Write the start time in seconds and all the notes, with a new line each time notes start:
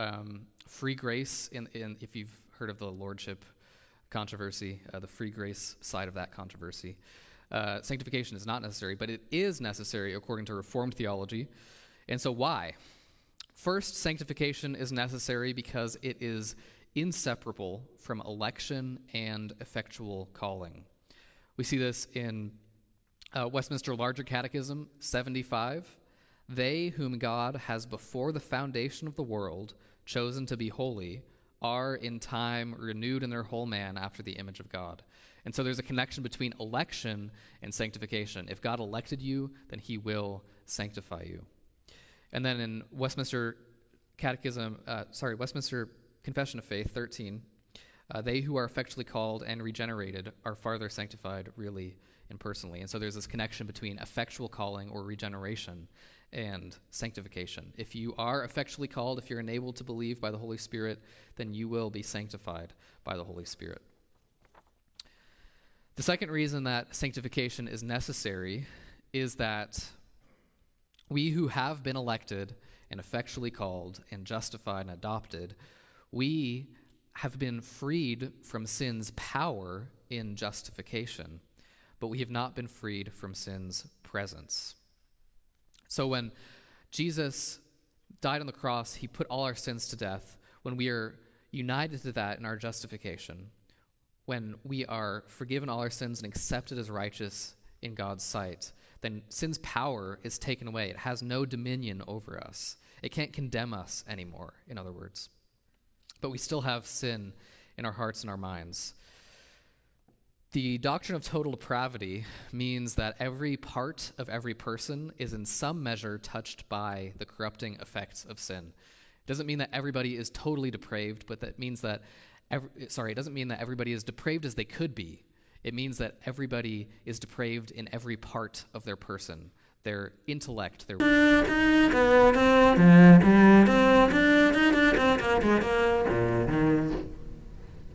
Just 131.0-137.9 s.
131.00 D4
131.48 D#4
131.92 B3
132.34 C4
132.76 F3
133.23 G3
133.66 C4
134.11 D4
134.53 D#4
134.73 D4
134.97 C4
135.19 A#3
135.42 G#3
135.61 A#3
136.09 A#2
136.47 D#3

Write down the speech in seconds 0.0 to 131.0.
Um, free grace, in, in, if you've heard of the lordship controversy, uh, the free grace side of that controversy. Uh, sanctification is not necessary, but it is necessary according to Reformed theology. And so, why? First, sanctification is necessary because it is inseparable from election and effectual calling. We see this in uh, Westminster Larger Catechism 75. They whom God has before the foundation of the world chosen to be holy are in time renewed in their whole man after the image of God. And so there's a connection between election and sanctification. If God elected you, then he will sanctify you. And then in Westminster Catechism, uh, sorry, Westminster Confession of Faith 13, uh, they who are effectually called and regenerated are farther sanctified really and personally. And so there's this connection between effectual calling or regeneration and sanctification. If you are effectually called, if you're enabled to believe by the Holy Spirit, then you will be sanctified by the Holy Spirit. The second reason that sanctification is necessary is that we who have been elected and effectually called and justified and adopted, we have been freed from sin's power in justification, but we have not been freed from sin's presence. So when Jesus died on the cross, he put all our sins to death. When we are united to that in our justification, when we are forgiven all our sins and accepted as righteous in God's sight, then sin's power is taken away. It has no dominion over us. It can't condemn us anymore, in other words but we still have sin in our hearts and our minds. The doctrine of total depravity means that every part of every person is in some measure touched by the corrupting effects of sin. It doesn't mean that everybody is totally depraved, but that means that every, sorry, it doesn't mean that everybody is depraved as they could be. It means that everybody is depraved in every part of their person their intellect, their